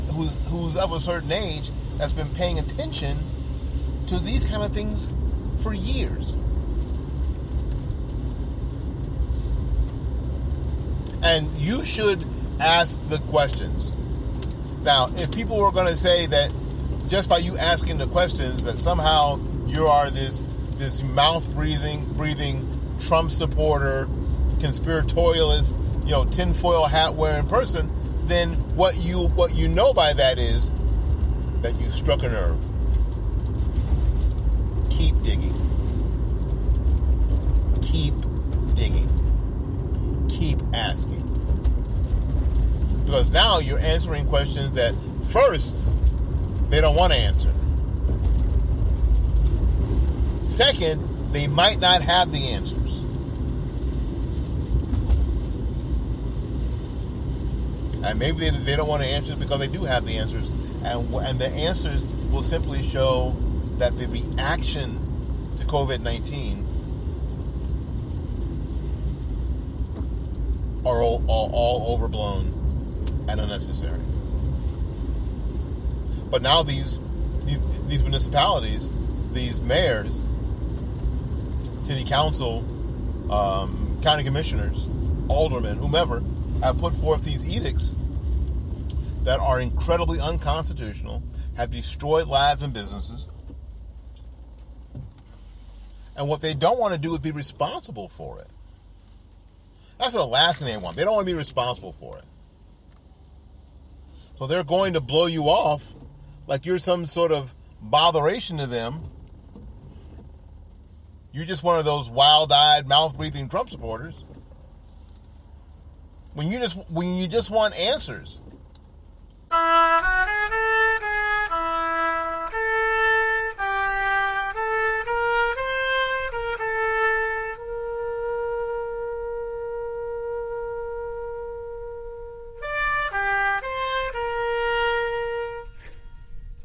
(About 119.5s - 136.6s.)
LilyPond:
\new Staff \with { instrumentName = "oboe" } { \time 4/4 \tempo 4 = 119 e'4 fis'8 gis'8 a'4 gis'4 | e'2 a'2 | g'2 a'4 ais'4 | c''4. ais'8 a'2 |
ais'1~ | ais'1~ | ais'2 d''4 g'4 | c''4 ais'2. | }